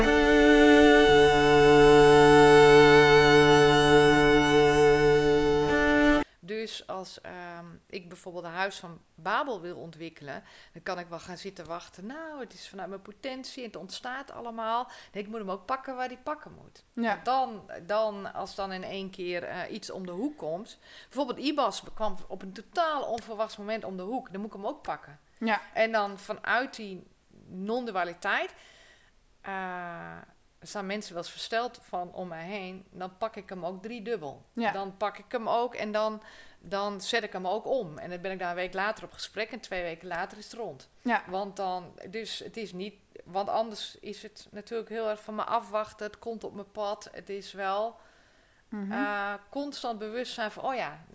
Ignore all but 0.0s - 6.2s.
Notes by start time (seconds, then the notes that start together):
0.00 D4 A4 F#5
1.08 D3
5.69 D4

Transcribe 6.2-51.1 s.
Dus als ehm, ik bijvoorbeeld een huis van Babel wil ontwikkelen, dan kan ik wel gaan zitten wachten. Nou, het is vanuit mijn potentie en het ontstaat allemaal. Nee, ik moet hem ook pakken waar hij pakken moet. Ja. Dan, dan, als dan in één keer eh, iets om de hoek komt. Bijvoorbeeld IBAS kwam op een totaal onverwachts moment om de hoek. Dan moet ik hem ook pakken. Ja. En dan vanuit die non-dualiteit staan mensen wel eens versteld van om mij heen. Dan pak ik hem ook driedubbel. Ja. Dan pak ik hem ook en dan, dan zet ik hem ook om. En dan ben ik daar een week later op gesprek en twee weken later is het rond. Ja. Want dan, dus het is niet, want anders is het natuurlijk heel erg van me afwachten. Het komt op mijn pad. Het is wel Mhm. eh, constant bewust zijn van, oh ja,